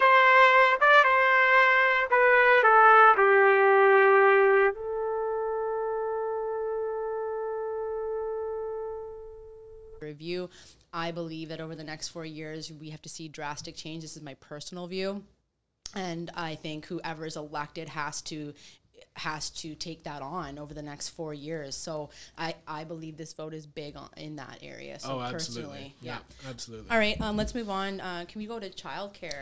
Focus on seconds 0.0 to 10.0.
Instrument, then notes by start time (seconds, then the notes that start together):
trumpet
0.00 C5
0.80 D5
1.04 C5
2.10 B4
2.63 A4
3.17 G4
4.74 A4